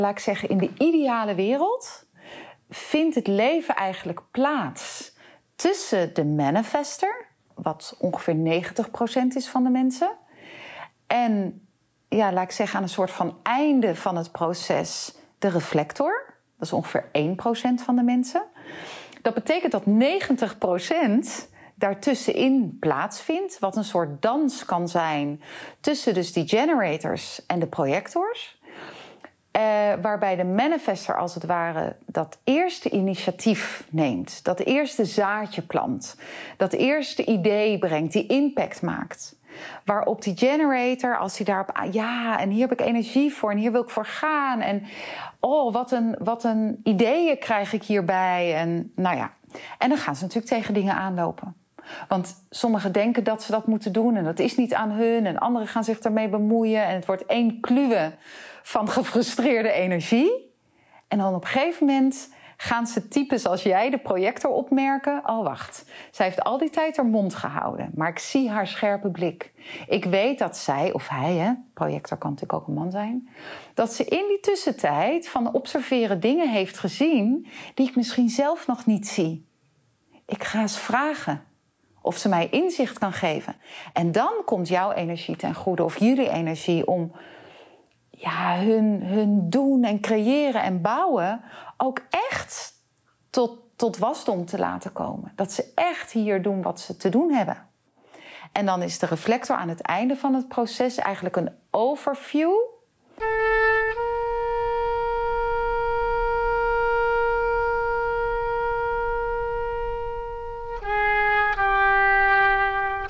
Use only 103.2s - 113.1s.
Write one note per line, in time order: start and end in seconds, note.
103.20 103.95 A4
103.95 110.78 A#4
110.82 111.56 G#4
111.56 113.08 G4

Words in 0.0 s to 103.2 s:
laat ik zeggen, in de ideale wereld vindt het leven eigenlijk plaats tussen de manifester, wat ongeveer 90% is van de mensen, en ja, laat ik zeggen aan een soort van einde van het proces de reflector. Dat is ongeveer 1% van de mensen. Dat betekent dat 90% daartussenin plaatsvindt, wat een soort dans kan zijn tussen dus die generators en de projectors. Uh, waarbij de manifester als het ware dat eerste initiatief neemt, dat eerste zaadje plant, dat eerste idee brengt, die impact maakt. Waarop die generator, als hij daarop, ja, en hier heb ik energie voor en hier wil ik voor gaan. En oh, wat een, wat een ideeën krijg ik hierbij. En nou ja, en dan gaan ze natuurlijk tegen dingen aanlopen. Want sommigen denken dat ze dat moeten doen en dat is niet aan hun. En anderen gaan zich daarmee bemoeien. En het wordt één kluwe van gefrustreerde energie. En dan op een gegeven moment gaan ze typen zoals jij de projector opmerken. Oh, wacht. Zij heeft al die tijd haar mond gehouden. Maar ik zie haar scherpe blik. Ik weet dat zij, of hij, hè, projector kan natuurlijk ook een man zijn. Dat ze in die tussentijd van observeren dingen heeft gezien die ik misschien zelf nog niet zie. Ik ga eens vragen of ze mij inzicht kan geven. En dan komt jouw energie ten goede, of jullie energie, om ja, hun, hun doen en creëren en bouwen ook echt tot, tot wasdom te laten komen. Dat ze echt hier doen wat ze te doen hebben. En dan is de reflector aan het einde van het proces eigenlijk een overview.